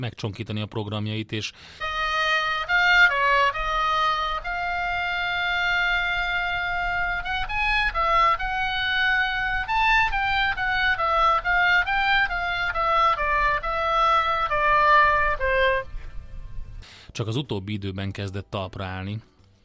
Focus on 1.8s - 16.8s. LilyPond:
\new Staff \with { instrumentName = "oboe" } { \time 4/4 \tempo 4 = 137 dis''2 f''4 cis''4 | dis''2 f''2~ | f''1~ | f''8 fis''8 gis''4 e''4 fis''4~ |
fis''2 a''4 g''4 | fis''4 e''4 f''4 g''4 | f''4 e''4 d''4 e''4~ | e''4 d''2 c''4 | }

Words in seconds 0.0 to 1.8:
megcsonkítani a programjait, és